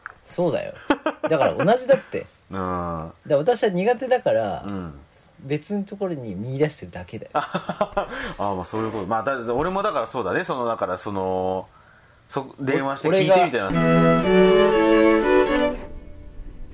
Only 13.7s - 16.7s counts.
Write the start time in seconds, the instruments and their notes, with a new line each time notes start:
13.70 cello E3, viola B3, violin G#4 E5
14.21 cello F#3, viola F#4, violin A4 D5
14.49 cello G#3
14.70 cello A3, viola E4, violin C#5
15.21 cello D4, viola F#4, violin B4
15.46 cello B3, viola D4, violin C#5
15.59 violin D5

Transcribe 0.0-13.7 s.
そうだよ。だから同じだって。うん。だから私は苦手だから、うん。別のところに見出してるだけだよ。ああ、まあそういうこと。まあ、だ俺もだからそうだね。その、だからその、そ、電話して聞いてみたいな。